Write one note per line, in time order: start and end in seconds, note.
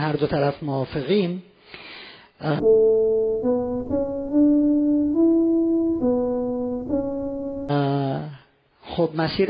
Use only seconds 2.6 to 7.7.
2.60 3.42 A3
3.42 3.85 B3
3.89 4.30 C#4
4.30 5.13 D4
5.13 5.99 E4
6.00 6.86 B3
6.89 7.69 C#4